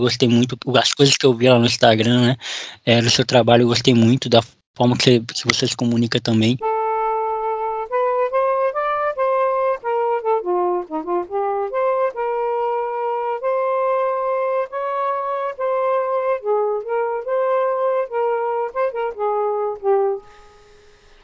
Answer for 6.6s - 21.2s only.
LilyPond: \new Staff \with { instrumentName = "saxophone" } { \time 4/4 \tempo 4 = 141 a'2. b'4 | c''4 d''4 c''4. ais'8~ | ais'8 a'8 f'4 dis'8 f'8 g'4 | c''4 ais'2. |
c''2. cis''4~ | cis''4 c''2 gis'4 | ais'4 c''2 ais'4~ | ais'8 c''8 ais'8 gis'4. g'4 | }